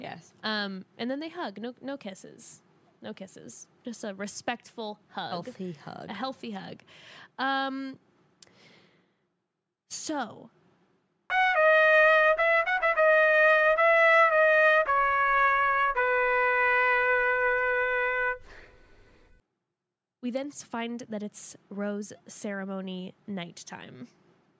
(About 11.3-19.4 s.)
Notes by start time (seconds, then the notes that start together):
11.30 F#5
11.55 D#5
12.37 E5
12.66 F#5
12.81 E5
12.96 D#5
13.76 E5
14.30 D#5
14.86 C#5
15.95 B4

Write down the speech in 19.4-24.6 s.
we then find that it's rose ceremony nighttime.